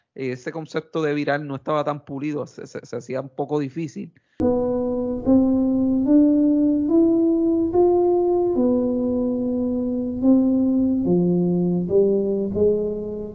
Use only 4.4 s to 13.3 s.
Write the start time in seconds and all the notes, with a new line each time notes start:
4.40 B3
5.25 C4
6.05 D4
6.88 E4
7.73 F4
8.55 B3
10.21 C4
11.05 F3
11.88 G3
12.54 G#3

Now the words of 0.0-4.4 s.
ese concepto de viral no estaba tan pulido, se, hacía un poco difícil.